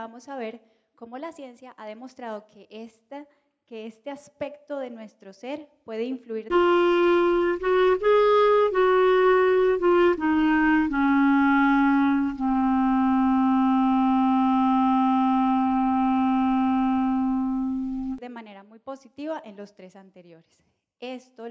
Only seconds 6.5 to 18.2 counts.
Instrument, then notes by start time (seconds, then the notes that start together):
clarinet
6.50 F4
7.59 F#4
8.00 G#4
8.71 F#4
9.78 F4
10.17 D#4
10.88 C#4
12.35 C4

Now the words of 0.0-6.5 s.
vamos a ver cómo la ciencia ha demostrado que, esta, que este aspecto de nuestro ser puede influir